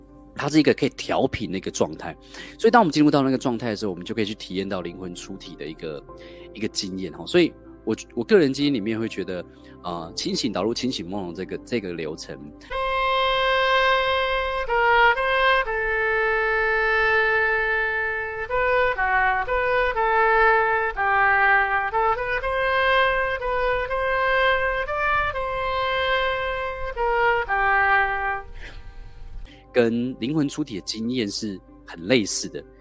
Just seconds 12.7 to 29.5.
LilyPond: \new Staff \with { instrumentName = "oboe" } { \time 4/4 \tempo 4 = 122 c''1 | ais'4 c''4 a'2~ | a'2.~ a'8. b'16~ | b'8. fis'4 b'4 a'4~ a'16~ |
a'8. g'2 a'8 b'8 c''16~ | c''4.~ c''16 b'4 c''4~ c''16~ | c''8. d''4 c''2~ c''16~ | c''4 ais'4 g'2 | }